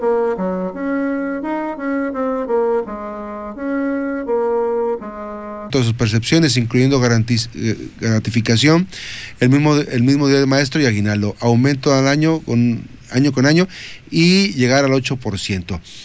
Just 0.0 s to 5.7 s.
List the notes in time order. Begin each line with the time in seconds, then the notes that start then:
0.00 A#3
0.37 F#3
0.73 C#4
1.42 D#4
1.77 C#4
2.13 C4
2.47 A#3
2.86 G#3
3.55 C#4
4.26 A#3
5.00 G#3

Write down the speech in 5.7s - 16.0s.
de sus percepciones, incluyendo eh, gratificación, el mismo, el mismo día de maestro y aguinaldo, aumento al año con año con año y llegar al 8%.